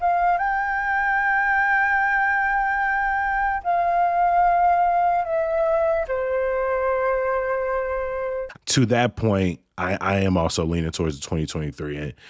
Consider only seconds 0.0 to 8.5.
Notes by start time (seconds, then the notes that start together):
0.00 F5
0.38 G5
3.63 F5
5.24 E5
6.07 C5